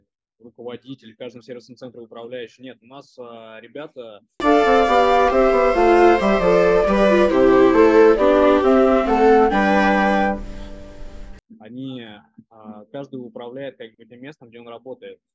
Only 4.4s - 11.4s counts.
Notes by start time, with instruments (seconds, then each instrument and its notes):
4.40 bassoon D4, viola A4 D5, flute F5
4.65 bassoon C4
4.87 bassoon B3, viola G4
5.30 bassoon C4, viola C5, flute E5
5.51 bassoon B3
5.74 bassoon A3, viola F4, flute F5
6.20 bassoon G3, viola G4, flute E5
6.39 bassoon F3, viola A4, flute D5
6.87 bassoon G3, viola G4 B4
7.09 viola F4
7.28 bassoon C3, viola E4 G4, flute C5
7.72 bassoon A3, viola A4
8.15 bassoon B3, viola D4 G4, flute D5
8.62 bassoon C4, viola C4, flute E5
9.06 bassoon A3, viola A4, flute F#5
9.49 bassoon G3, viola D4 B4, flute G5